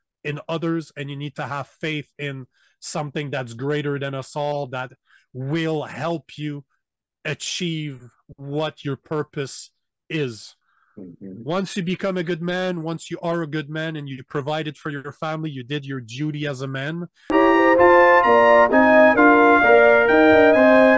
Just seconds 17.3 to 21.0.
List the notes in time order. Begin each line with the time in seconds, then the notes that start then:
17.30 E4 G4 C#5 A#5
17.55 C5
17.77 F4 A5
18.22 A#3 D5 A#5
18.70 C4 D#4 D#5 G#5
19.14 D4 F4 A#4 F5
19.61 A#3 A#4 D5
20.07 D#4 D#5 G5
20.32 D4
20.52 C4 C5 G#5